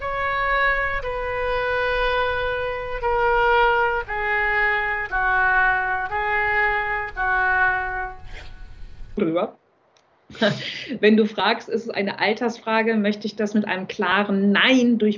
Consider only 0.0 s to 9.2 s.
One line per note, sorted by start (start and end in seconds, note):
0.00 1.02 C#5
1.03 3.01 B4
3.01 4.03 A#4
4.07 5.09 G#4
5.09 6.09 F#4
6.09 7.11 G#4
7.16 8.17 F#4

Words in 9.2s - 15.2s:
drüber. Wenn du fragst, ist es eine Altersfrage, möchte ich das mit einem klaren Nein durch